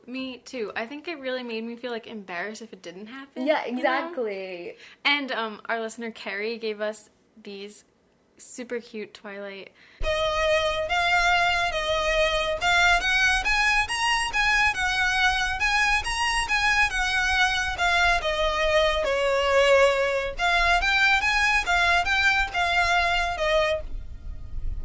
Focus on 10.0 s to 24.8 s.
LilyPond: \new Staff \with { instrumentName = "violin" } { \time 4/4 \tempo 4 = 139 dis''2 f''2 | dis''2 f''4 fis''4 | gis''4 ais''4 gis''4 fis''4~ | fis''4 gis''4 ais''4 gis''4 |
fis''2 f''4 dis''4~ | dis''4 cis''2. | f''4 g''4 gis''4 f''4 | g''4 f''2 dis''4 | }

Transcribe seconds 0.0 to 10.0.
Me too. I think it really made me feel like embarrassed if it didn't happen. Yeah, you know? exactly. And um, our listener Carrie gave us these super cute Twilight